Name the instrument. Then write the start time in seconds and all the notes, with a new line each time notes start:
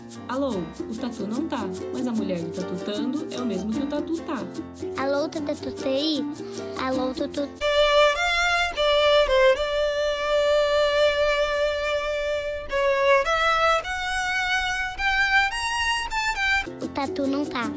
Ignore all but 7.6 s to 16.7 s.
violin
7.60 D5
8.15 F5
8.76 D5
9.27 C5
9.55 D5
12.70 C#5
13.24 E5
13.83 F#5
14.97 G5
15.50 A#5
16.11 A5
16.35 G5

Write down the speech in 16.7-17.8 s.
o tatu não tá.